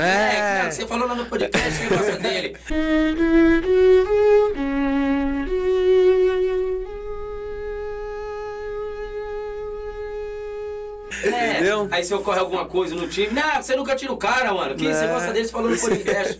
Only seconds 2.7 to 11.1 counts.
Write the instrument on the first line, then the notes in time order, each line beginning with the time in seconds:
viola
2.70 D#4
3.16 E4
3.63 F#4
4.05 G#4
4.55 C#4
5.47 F#4
6.85 G#4